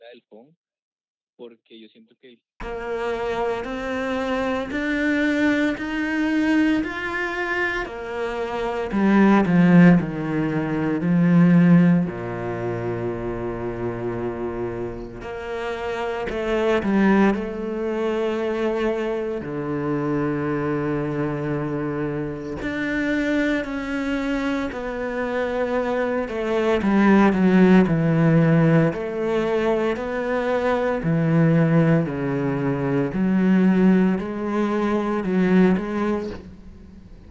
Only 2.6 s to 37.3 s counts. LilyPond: \new Staff \with { instrumentName = "cello" } { \time 4/4 \tempo 4 = 57 ais4 c'4 d'4 dis'4 | f'4 ais4 g8 f8 dis4 | f4 ais,2. | ais4 a8 g8 a2 |
d2. d'4 | cis'4 b4. a8 g8 fis8 | e4 a4 b4 e4 | cis4 fis4 gis4 fis8 gis8 | }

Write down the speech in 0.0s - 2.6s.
la del punk, porque yo siento que el-